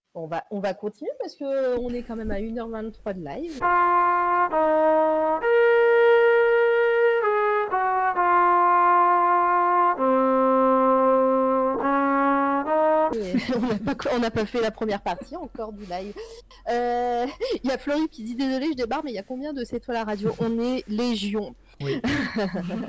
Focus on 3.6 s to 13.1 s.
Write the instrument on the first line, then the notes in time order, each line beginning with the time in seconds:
trombone
3.61 F4
4.50 D#4
5.41 A#4
7.22 G#4
7.70 F#4
8.15 F4
9.96 C4
11.81 C#4
12.65 D#4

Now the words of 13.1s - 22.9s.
et on n'a pas, on n'a pas fait la première partie encore du live. Euh, Il y a Florie qui dit désolé, je débarque, mais il y a combien de C'est toi la radio? On est légion. Oui.